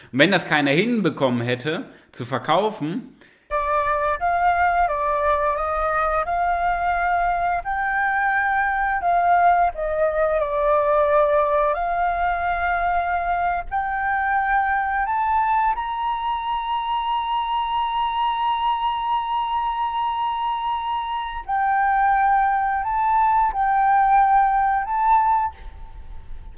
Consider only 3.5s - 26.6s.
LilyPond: \new Staff \with { instrumentName = "flute" } { \time 4/4 \tempo 4 = 87 d''4 f''4 d''4 dis''4 | f''2 g''2 | f''4 dis''4 d''2 | f''2~ f''8. g''4~ g''16~ |
g''8. a''4 ais''2~ ais''16~ | ais''1~ | ais''2 g''2 | a''4 g''2 a''4 | }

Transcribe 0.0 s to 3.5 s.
Und wenn das keiner hinbekommen hätte, zu verkaufen,